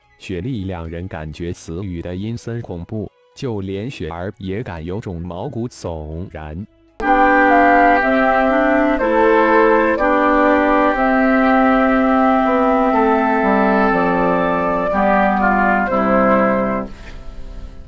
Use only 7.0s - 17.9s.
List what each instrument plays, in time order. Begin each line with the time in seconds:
7.00 bassoon B3, clarinet D4, oboe G4
7.06 flute G5
7.49 flute F5
8.01 clarinet C4, bassoon C4, flute E5
8.50 clarinet D4
8.98 bassoon A3, clarinet E4, oboe A4, flute C5
9.96 bassoon B3, clarinet D4, oboe G4, flute D5
10.93 bassoon C4, clarinet C4, flute E5
12.44 bassoon B3
12.92 bassoon A3, oboe A4
13.42 bassoon G3
13.91 bassoon F3, flute D5
14.92 bassoon G3, clarinet B3, oboe G4
15.40 oboe F4
15.86 bassoon C3, clarinet G3, oboe E4, flute C5